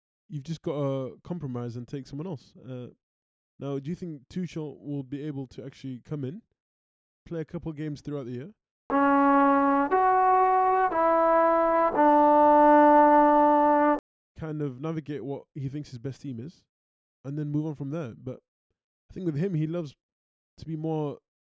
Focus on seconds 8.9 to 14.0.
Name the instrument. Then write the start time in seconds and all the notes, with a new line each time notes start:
trombone
8.90 C#4
9.90 F#4
10.91 E4
11.95 D4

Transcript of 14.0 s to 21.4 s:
kind of navigate what he thinks his best team is, and then move on from there? But I think with him, he loves to be more